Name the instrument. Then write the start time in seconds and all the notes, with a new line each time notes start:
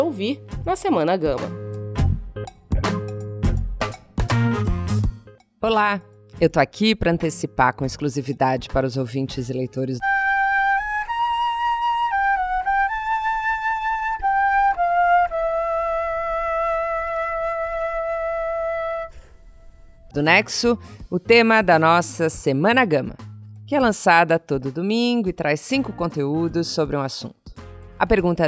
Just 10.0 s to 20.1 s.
flute
10.00 G5
10.78 G#5
11.07 A#5
12.11 G5
12.36 F#5
12.65 G5
12.88 A5
14.21 G5
14.76 F5
15.29 E5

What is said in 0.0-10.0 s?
ouvir na Semana Gama. Olá, eu tô aqui para antecipar com exclusividade para os ouvintes e leitores